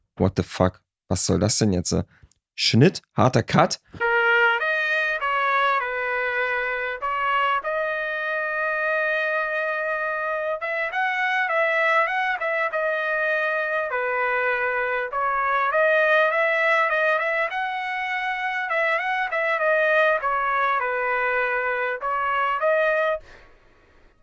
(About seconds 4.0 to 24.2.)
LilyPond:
\new Staff \with { instrumentName = "trumpet" } { \time 4/4 \tempo 4 = 100 ais'4 dis''4 cis''4 b'4~ | b'4 cis''4 dis''2~ | dis''2. e''8 fis''8~ | fis''8 e''4 fis''8 e''8 dis''4.~ |
dis''8 b'2 cis''4 dis''8~ | dis''8 e''4 dis''8 e''8 fis''4.~ | fis''8 e''8 fis''8 e''8 dis''4 cis''4 | b'2 cis''4 dis''4 | }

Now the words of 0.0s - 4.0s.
what the fuck? Was soll das denn jetzt? Schnitt, harter Cut.